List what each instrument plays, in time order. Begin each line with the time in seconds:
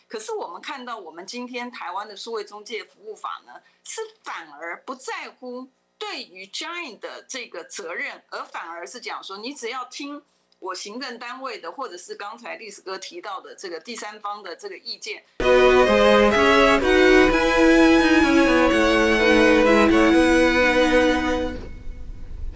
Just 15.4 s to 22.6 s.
15.40 cello B3, viola F#4, violin B4 D#5
15.84 cello G#3, viola G#4, violin C5
16.31 cello C#4, violin E5
16.37 violin C#5
16.79 cello D#4, viola F#4, violin B4 F#5
17.30 viola E4, cello E4, violin G#5
18.01 cello D#4
18.23 cello C#4, violin C#5
18.46 cello B3
18.70 cello A3, violin F#5
19.18 viola D#4, violin B4
19.65 cello G#3, viola E4, violin E5
19.90 cello A3, violin C#5 F#5
20.12 cello B3, violin B4
20.60 viola D#4